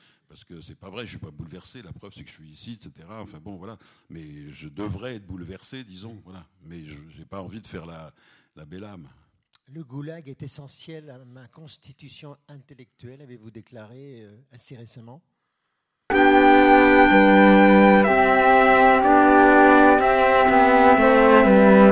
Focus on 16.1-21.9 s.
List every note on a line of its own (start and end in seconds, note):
16.10 17.09 B3
16.10 18.04 D4
16.10 17.07 G4
16.10 18.03 G5
17.10 18.06 G3
17.10 18.06 B4
18.03 19.03 C4
18.03 20.96 G4
18.03 19.00 E5
19.03 19.99 B3
19.03 20.00 D4
19.03 20.00 D5
19.99 20.47 C4
19.99 21.92 C4
19.99 21.92 E5
20.49 20.97 B3
20.97 21.45 A3
20.97 21.45 C5
21.45 21.92 G3
21.45 21.92 B4